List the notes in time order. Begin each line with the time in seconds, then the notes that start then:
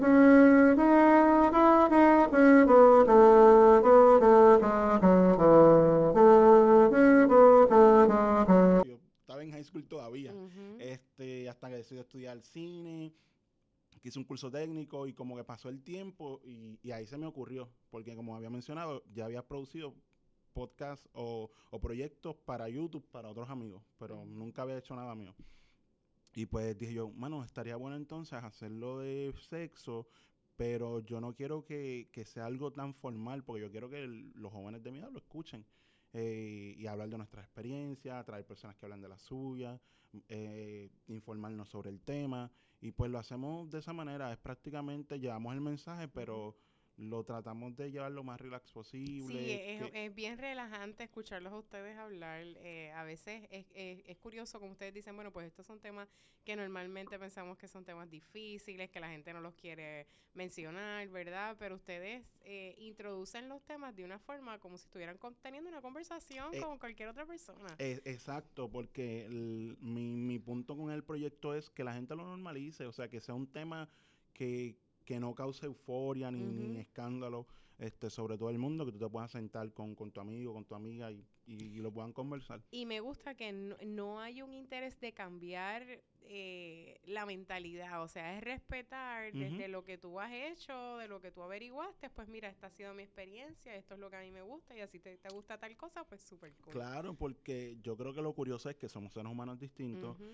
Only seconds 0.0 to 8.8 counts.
0.00 C#4
0.76 D#4
1.52 E4
1.90 D#4
2.31 C#4
2.66 B3
3.06 A3
3.82 B3
4.20 A3
4.60 G#3
5.01 F#3
5.36 E3
6.13 A3
6.90 C#4
7.28 B3
7.70 A3
8.07 G#3
8.47 F#3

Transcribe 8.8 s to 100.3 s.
Yo estaba en high school todavía, este, hasta que decidí estudiar cine, que hice un curso técnico y como que pasó el tiempo y, ahí se me ocurrió, porque como había mencionado, ya había producido podcasts o, proyectos para YouTube para otros amigos, pero nunca había hecho nada mío. Y pues dije yo, mano, estaría bueno entonces hacerlo de sexo, pero yo no quiero que, sea algo tan formal, porque yo quiero que los jóvenes de mi edad lo escuchen. Eh, y hablar de nuestra experiencia, traer personas que hablan de la suya, eh, informarnos sobre el tema. Y pues lo hacemos de esa manera, es prácticamente, llevamos el mensaje, pero lo tratamos de llevar lo más relax posible. Sí, es, bien relajante escucharlos a ustedes hablar. Eh, a veces es, es, curioso, como ustedes dicen, bueno, pues estos son temas que normalmente pensamos que son temas difíciles, que la gente no los quiere mencionar, ¿verdad? Pero ustedes eh, introducen los temas de una forma como si estuvieran teniendo una conversación eh, con cualquier otra persona. exacto, porque mi, mi punto con el proyecto es que la gente lo normalice, o sea, que sea un tema que que no cause euforia ni, escándalo este, sobre todo el mundo, que tú te puedas sentar con, tu amigo, con tu amiga y, lo puedan conversar. Y me gusta que no, hay un interés de cambiar eh, la mentalidad, o sea, es respetar desde lo que tú has hecho, de lo que tú averiguaste, pues mira, esta ha sido mi experiencia, esto es lo que a mí me gusta y así te, te gusta tal cosa, pues súper cool. Claro, porque yo creo que lo curioso es que somos seres humanos distintos